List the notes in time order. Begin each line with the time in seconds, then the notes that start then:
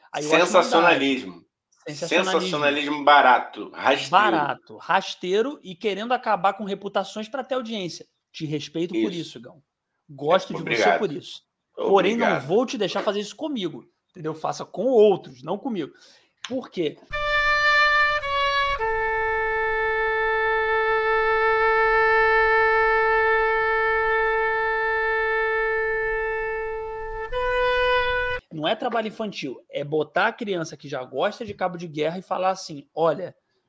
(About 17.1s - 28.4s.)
17.12 D5
18.21 C#5
18.78 A4
27.31 B4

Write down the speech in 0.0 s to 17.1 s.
Sensacionalismo. Maldade. Sensacionalismo. Sensacionalismo barato, rasteiro. Barato, rasteiro e querendo acabar com reputações para ter audiência. Te respeito isso. por isso, Igão. Gosto é, de você por isso. Porém, não vou te deixar fazer isso comigo. Entendeu? Faça com outros, não comigo. Por quê?